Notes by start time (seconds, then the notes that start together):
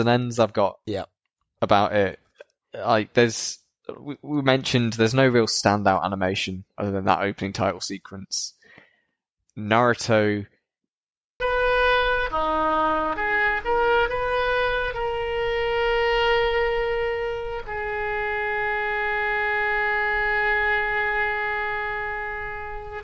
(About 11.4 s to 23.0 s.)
11.40 B4
12.30 D#4
13.16 G#4
13.64 A#4
14.09 B4
14.93 A#4
17.66 G#4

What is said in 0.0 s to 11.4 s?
and ends I've got Yeah. about it. Like, there's we, we mentioned there's no real standout animation other than that opening title sequence. Naruto.